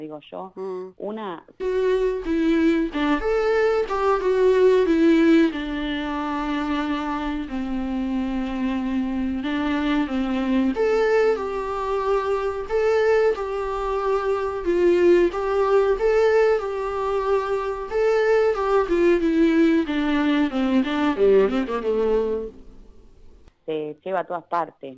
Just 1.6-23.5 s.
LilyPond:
\new Staff \with { instrumentName = "viola" } { \time 4/4 \tempo 4 = 92 fis'4 e'4 d'8 a'4 g'8 | fis'4 e'4 d'2~ | d'4 c'2. | d'4 c'4 a'4 g'4~ |
g'4 a'4 g'2 | f'4 g'4 a'4 g'4~ | g'4 a'4 g'8 f'8 e'4 | d'4 c'8 d'8 g8 c'16 ais16 a4 | }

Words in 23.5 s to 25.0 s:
se lleva a todas partes,